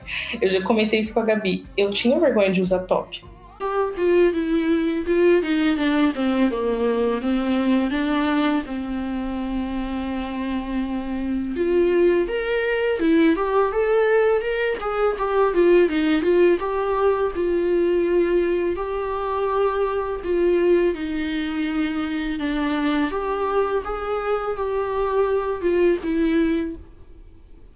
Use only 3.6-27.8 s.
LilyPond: \new Staff \with { instrumentName = "viola" } { \time 4/4 \tempo 4 = 83 g'8 f'8 e'4 f'8 dis'8 d'8 c'8 | ais4 c'4 d'4 c'4~ | c'2. f'4 | ais'4 e'8 g'8 a'4 ais'8 gis'8 |
g'8 f'8 dis'8 f'8 g'4 f'4~ | f'4 g'2 f'4 | dis'2 d'4 g'4 | gis'4 g'4. f'8 e'4 | }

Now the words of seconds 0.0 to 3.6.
eu já comentei isso com a Gabi, eu tinha vergonha de usar top.